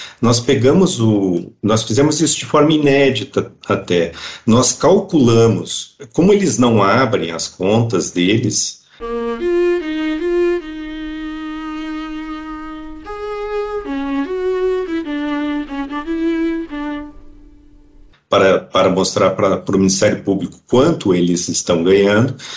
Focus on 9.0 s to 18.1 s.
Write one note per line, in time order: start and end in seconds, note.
9.00 9.40 A#3
9.40 9.80 F4
9.80 10.19 D#4
10.19 10.60 F4
10.60 13.03 D#4
13.05 13.85 G#4
13.85 14.25 C#4
14.25 14.86 F#4
14.87 15.04 E4
15.04 15.65 D4
15.68 15.88 C#4
15.89 16.05 D4
16.05 16.66 E4
16.70 17.10 D4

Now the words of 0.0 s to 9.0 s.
nós pegamos o. Nós fizemos isso de forma inédita até. Nós calculamos, como eles não abrem as contas deles,